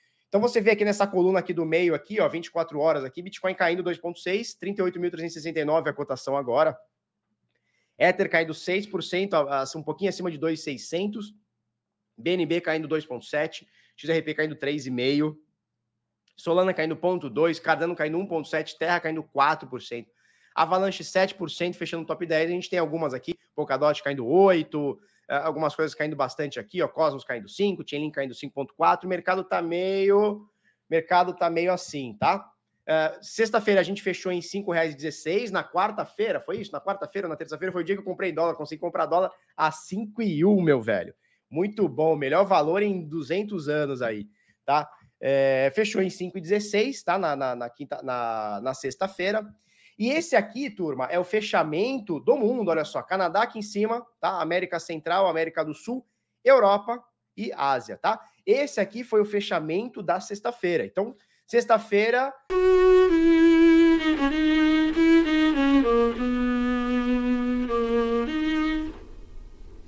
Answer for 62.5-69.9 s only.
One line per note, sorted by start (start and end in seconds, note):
62.50 63.09 F#4
63.09 63.99 E4
63.99 64.14 D#4
64.17 64.30 C#4
64.30 64.90 D#4
64.96 65.24 E4
65.24 65.53 D#4
65.53 65.83 C#4
65.83 66.13 A#3
66.18 67.68 B3
67.68 68.27 A#3
68.27 68.87 D#4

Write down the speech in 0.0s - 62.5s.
Então você vê aqui nessa coluna aqui do meio aqui, ó, 24 horas aqui, Bitcoin caindo 2.6, 38.369 a cotação agora. Ether caindo 6%, um pouquinho acima de 2.600. BNB caindo 2.7, XRP caindo 3,5. Solana caindo 0.2, Cardano caindo 1.7, Terra caindo 4%. Avalanche 7%, fechando o top 10. A gente tem algumas aqui, Polkadot caindo 8, é, algumas coisas caindo bastante aqui, ó, Cosmos caindo 5, Chainlink caindo 5.4, o mercado tá meio, mercado tá meio assim, tá? Uh, Sexta-feira a gente fechou em R$ 5,16. Na quarta-feira, foi isso? Na quarta-feira ou na terça-feira foi o dia que eu comprei dólar. Consegui comprar dólar a 5,1, meu velho. Muito bom, melhor valor em 200 anos aí, tá? É, fechou em 5,16, tá? Na, na, na, quinta, na, na sexta-feira. E esse aqui, turma, é o fechamento do mundo. Olha só, Canadá aqui em cima, tá? América Central, América do Sul, Europa e Ásia, tá? Esse aqui foi o fechamento da sexta-feira. Então, sexta-feira,